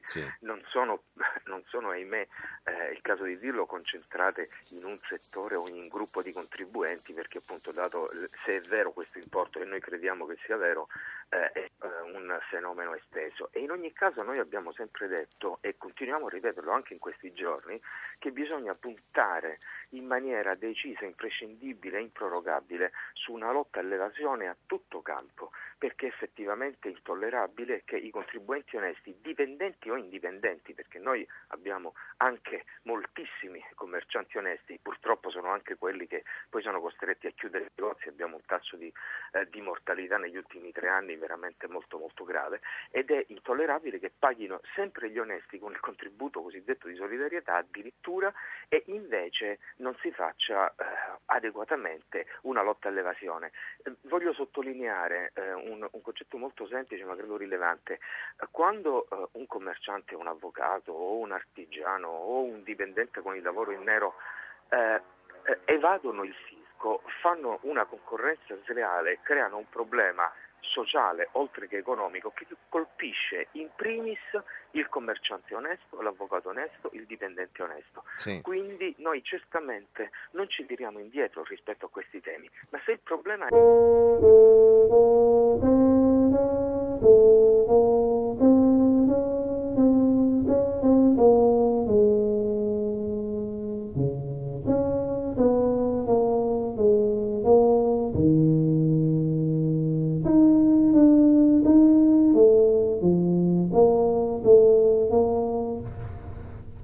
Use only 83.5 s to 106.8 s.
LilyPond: \new Staff \with { instrumentName = "tuba" } { \time 4/4 \tempo 4 = 86 ais4 a4 ais4 c'4 | cis'4 a4 ais4 c'4 | cis'4 c'4 cis'8 c'8 ais4 | gis2. cis4 |
cis'4 b4 ais4 gis4 | ais4 dis2. | dis'4 d'4 dis'4 a4 | f4 ais4 a4 ais4 | }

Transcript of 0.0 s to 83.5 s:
sì. non, sono, non, sono, ahimè, eh, il caso di dirlo, concentrate in un settore o in un gruppo di contribuenti, perché appunto dato se è vero questo importo e noi crediamo che sia vero, eh, è eh, un fenomeno esteso. E in ogni caso noi abbiamo sempre detto, e continuiamo a ripeterlo anche in questi giorni, che bisogna puntare in maniera decisa, imprescindibile e improrogabile su una lotta all'evasione a tutto campo, perché effettivamente è intollerabile che i contribuenti onesti, dipendenti o indipendenti, perché noi abbiamo anche moltissimi commercianti onesti, purtroppo sono anche quelli che poi sono costretti a chiudere i negozi, abbiamo un tasso di, eh, di mortalità negli ultimi tre anni veramente molto molto grave ed è intollerabile che paghino sempre gli onesti con il contributo cosiddetto di solidarietà addirittura e invece non si faccia eh, adeguatamente una lotta all'evasione. Eh, voglio sottolineare eh, un, un, concetto molto semplice ma credo rilevante. Quando eh, un commerciante, un avvocato o un artigiano o un dipendente con il lavoro in nero eh, evadono il fisco, fanno una concorrenza sleale, creano un problema sociale oltre che economico che colpisce in primis il commerciante onesto, l'avvocato onesto, il dipendente onesto. Sì. Quindi noi certamente non ci tiriamo indietro rispetto a questi temi, ma se il problema